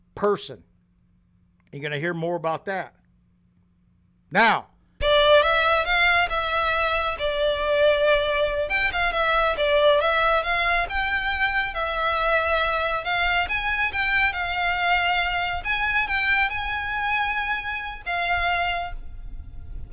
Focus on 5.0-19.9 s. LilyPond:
\new Staff \with { instrumentName = "violin" } { \time 4/4 \tempo 4 = 138 d''4 e''4 f''4 e''4~ | e''4 d''2.~ | d''8 g''8 f''8 e''4 d''4 e''8~ | e''8 f''4 g''2 e''8~ |
e''2~ e''8 f''4 gis''8~ | gis''8 g''4 f''2~ f''8~ | f''8 gis''4 g''4 gis''4.~ | gis''2 f''2 | }